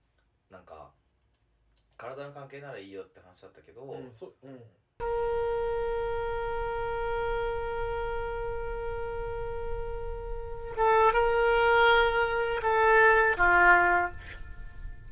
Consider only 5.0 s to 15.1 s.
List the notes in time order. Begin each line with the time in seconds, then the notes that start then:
5.00 A#4
10.76 A4
11.13 A#4
12.62 A4
13.37 F4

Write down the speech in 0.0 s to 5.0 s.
なんか体の関係ならいいよって話だったけど、えうんそうん。